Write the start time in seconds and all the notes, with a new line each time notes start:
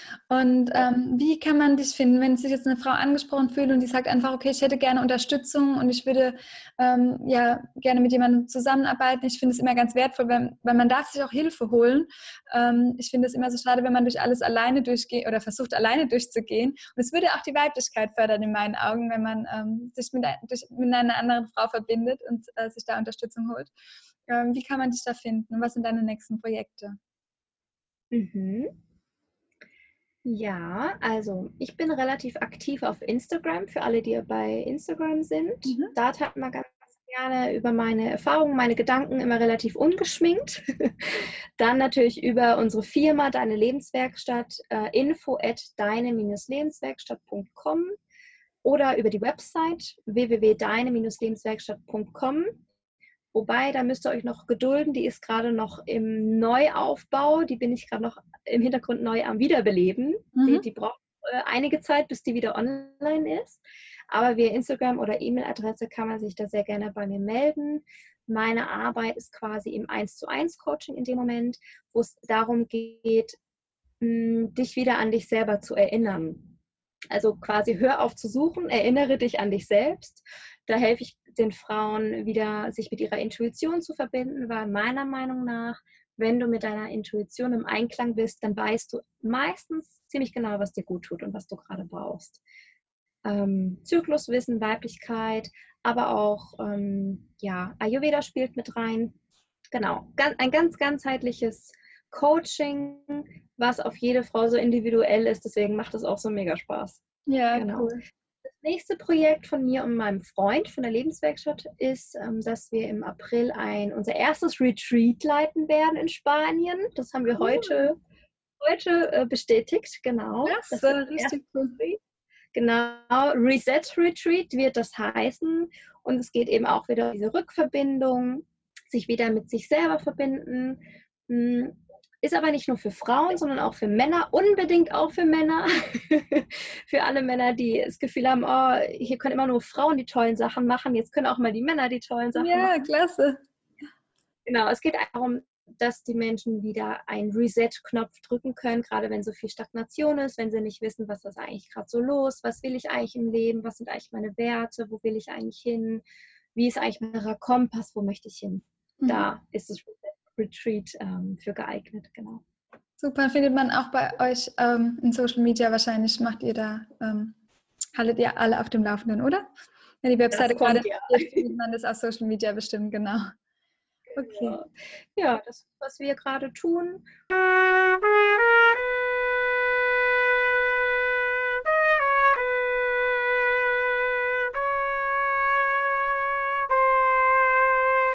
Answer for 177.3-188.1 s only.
177.30 F#4
178.02 G#4
178.38 A#4
178.74 B4
181.65 D#5
181.99 C#5
182.36 B4
184.54 C#5
186.69 C5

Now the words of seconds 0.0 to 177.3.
Und ähm, wie kann man dich finden, wenn sich jetzt eine Frau angesprochen fühlt und die sagt einfach, okay, ich hätte gerne Unterstützung und ich würde ähm, ja gerne mit jemandem zusammenarbeiten. Ich finde es immer ganz wertvoll, weil, weil man darf sich auch Hilfe holen. Ähm, ich finde es immer so schade, wenn man durch alles alleine durchgeht oder versucht alleine durchzugehen. Und es würde auch die Weiblichkeit fördern in meinen Augen, wenn man ähm, sich mit, durch, mit einer anderen Frau verbindet und äh, sich da Unterstützung holt. Ähm, wie kann man dich da finden? Und was sind deine nächsten Projekte? Mhm. Ja, also ich bin relativ aktiv auf Instagram, für alle, die bei Instagram sind. Mhm. Da teilt man ganz gerne über meine Erfahrungen, meine Gedanken immer relativ ungeschminkt. Dann natürlich über unsere Firma, Deine Lebenswerkstatt, äh, info at deine-lebenswerkstatt.com oder über die Website www.deine-lebenswerkstatt.com Wobei, da müsst ihr euch noch gedulden. Die ist gerade noch im Neuaufbau. Die bin ich gerade noch im Hintergrund neu am Wiederbeleben. Mhm. Die, die braucht äh, einige Zeit, bis die wieder online ist. Aber via Instagram oder E-Mail-Adresse kann man sich da sehr gerne bei mir melden. Meine Arbeit ist quasi im 1 zu 1 Coaching in dem Moment, wo es darum geht, dich wieder an dich selber zu erinnern. Also quasi hör auf zu suchen, erinnere dich an dich selbst. Da helfe ich den Frauen wieder, sich mit ihrer Intuition zu verbinden, weil meiner Meinung nach, wenn du mit deiner Intuition im Einklang bist, dann weißt du meistens ziemlich genau, was dir gut tut und was du gerade brauchst. Ähm, Zykluswissen, Weiblichkeit, aber auch ähm, ja, Ayurveda spielt mit rein. Genau, ein ganz ganzheitliches Coaching, was auf jede Frau so individuell ist. Deswegen macht es auch so mega Spaß. Ja, genau. cool. Das nächste Projekt von mir und meinem Freund von der Lebenswerkstatt ist, ähm, dass wir im April ein unser erstes Retreat leiten werden in Spanien. Das haben wir heute, heute äh, bestätigt, genau. Das, das ist richtig cool. Genau, Reset Retreat wird das heißen. Und es geht eben auch wieder um diese Rückverbindung, sich wieder mit sich selber verbinden. Ist aber nicht nur für Frauen, sondern auch für Männer, unbedingt auch für Männer. für alle Männer, die das Gefühl haben, oh, hier können immer nur Frauen die tollen Sachen machen, jetzt können auch mal die Männer die tollen Sachen ja, machen. Ja, klasse. Genau, es geht darum, dass die Menschen wieder einen Reset-Knopf drücken können, gerade wenn so viel Stagnation ist, wenn sie nicht wissen, was ist eigentlich gerade so los, was will ich eigentlich im Leben, was sind eigentlich meine Werte, wo will ich eigentlich hin, wie ist eigentlich mein Kompass, wo möchte ich hin. Mhm. Da ist das Retreat ähm, für geeignet, genau. Super, findet man auch bei euch ähm, in Social Media wahrscheinlich, macht ihr da, ähm, haltet ihr alle auf dem Laufenden, oder? Ja, die Webseite gerade ja. findet man das auf Social Media bestimmt, genau. Okay. Ja, das ist, was wir gerade tun.